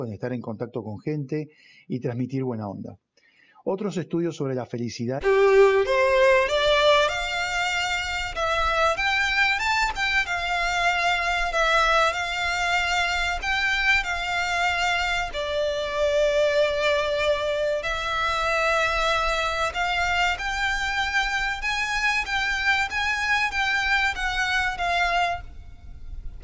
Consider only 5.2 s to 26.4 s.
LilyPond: \new Staff \with { instrumentName = "violin" } { \time 4/4 \tempo 4 = 95 g'4 c''4 d''4 f''4~ | f''4 e''4 g''4 a''8 g''8 | f''2 e''4 f''4~ | f''4 g''4 f''2 |
d''1 | e''2. f''4 | g''2 gis''4 g''4 | gis''4 g''4 fis''4 f''4 | }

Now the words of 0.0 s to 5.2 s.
en estar en contacto con gente y transmitir buena onda. Otros estudios sobre la felicidad